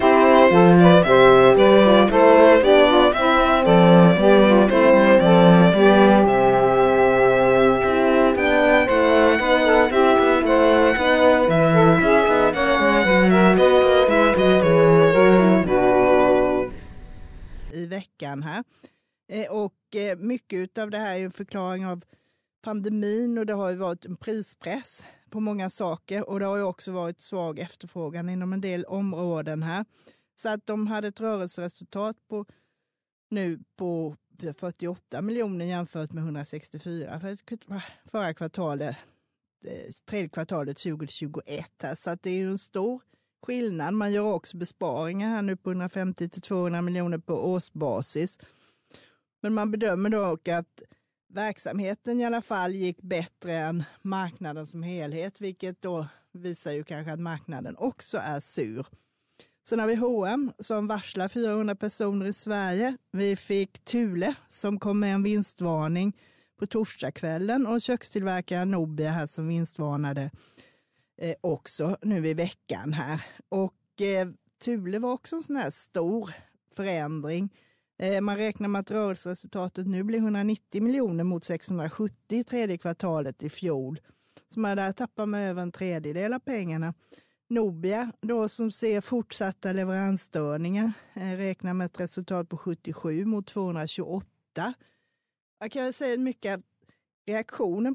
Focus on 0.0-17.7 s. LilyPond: <<
  \new Staff \with { instrumentName = "violin" } { \time 4/4 \tempo 4 = 115 c''4. d''8 e''4 d''4 | c''4 d''4 e''4 d''4~ | d''4 c''4 d''2 | e''1 |
g''4 fis''2 e''4 | fis''2 e''2 | fis''4. e''8 dis''4 e''8 dis''8 | cis''2 b'2 | }
  \new Staff \with { instrumentName = "saxophone" } { \time 4/4 g'4 a'8 b'8 c''4 b'4 | a'4 g'8 f'8 e'4 a'4 | g'8 f'8 e'4 a'4 g'4~ | g'1~ |
g'4 c''4 b'8 a'8 g'4 | c''4 b'4. a'8 gis'4 | cis''4 b'8 ais'8 b'2~ | b'4 ais'4 fis'2 | }
  \new Staff \with { instrumentName = "horn" } { \time 4/4 e'4 f'4 g'4. f'8 | e'4 d'4 c'2 | b4 c'2 b4 | c'2. e'4 |
d'4 e'4 dis'4 e'4~ | e'4 dis'4 e'4. dis'8 | cis'4 fis'2 e'8 fis'8 | gis'4 fis'8 e'8 d'2 | }
  \new Staff \with { instrumentName = "cello" } { \time 4/4 c'4 f4 c4 g4 | a4 b4 c'4 f4 | g4 a8 g8 f4 g4 | c2. c'4 |
b4 a4 b4 c'8 b8 | a4 b4 e4 cis'8 b8 | ais8 gis8 fis4 b8 ais8 gis8 fis8 | e4 fis4 b,2 | }
>>